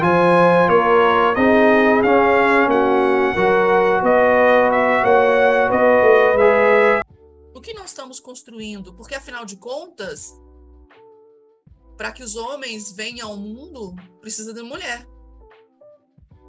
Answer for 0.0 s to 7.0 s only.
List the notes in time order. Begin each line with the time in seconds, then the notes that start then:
0.00 F3 F4 C5 G#5
0.68 A#3 A#4 C#5
1.35 C4 D#4 G#4 D#5
2.02 C#4 F5
2.67 A#3 F#4 F#5
3.34 F#3 F#4 A#4
4.02 B3 B4 D#5
4.71 E5
5.02 A#3 C#5 F#5
5.68 B3 B4 D#5
6.02 A3
6.33 G#3 E5
6.40 G#4